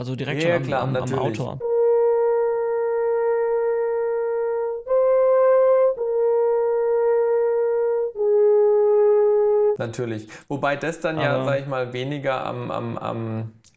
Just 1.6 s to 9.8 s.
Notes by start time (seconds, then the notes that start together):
1.60 A#4
4.86 C5
5.97 A#4
8.15 G#4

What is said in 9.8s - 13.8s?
Natürlich. Wobei das dann ja, sag ich mal, weniger am, am, am,